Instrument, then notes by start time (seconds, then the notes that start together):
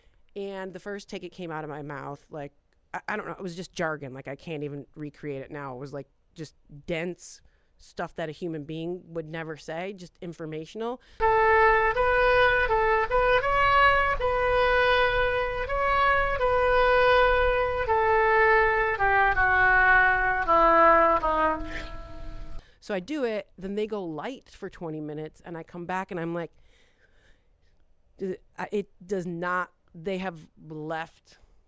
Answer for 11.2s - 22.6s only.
oboe
11.20 A4
11.95 B4
12.68 A4
13.10 B4
13.41 C#5
14.19 B4
15.67 C#5
16.39 B4
17.87 A4
18.98 G4
19.34 F#4
20.46 E4
21.21 D#4